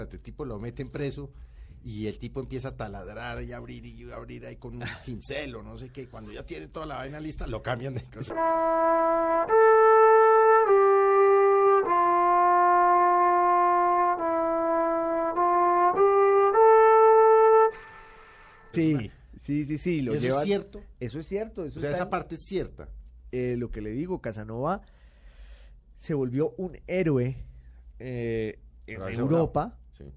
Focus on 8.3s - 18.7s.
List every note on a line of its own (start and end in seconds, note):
8.30 9.48 E4
9.48 10.66 A4
10.66 11.83 G4
11.85 14.18 F4
14.18 15.35 E4
15.35 15.94 F4
15.96 16.53 G4
16.53 17.71 A4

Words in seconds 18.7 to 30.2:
sí, sí, sí, sí, lo ¿Eso llevan- es cierto? Eso es cierto. Eso O sea, esa en- parte es cierta. eh, lo que le digo, Casanova se volvió un héroe eh, en Europa Sí.